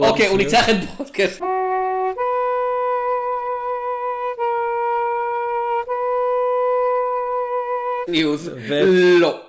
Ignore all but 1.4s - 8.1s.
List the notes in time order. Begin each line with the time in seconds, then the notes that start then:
1.40 F#4
2.15 B4
4.36 A#4
5.86 B4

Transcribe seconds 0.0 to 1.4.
בולגס הוא. ניצח את Broadcast